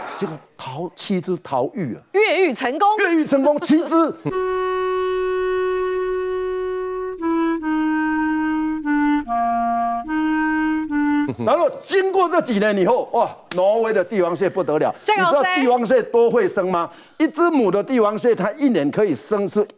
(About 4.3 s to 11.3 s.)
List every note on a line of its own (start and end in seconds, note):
4.30 7.18 F#4
7.18 7.59 E4
7.59 8.81 D#4
8.81 9.22 D4
9.25 10.04 A#3
10.04 10.86 D#4
10.86 11.28 D4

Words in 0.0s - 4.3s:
结果逃七只逃狱了，越狱成功，越狱成功七只，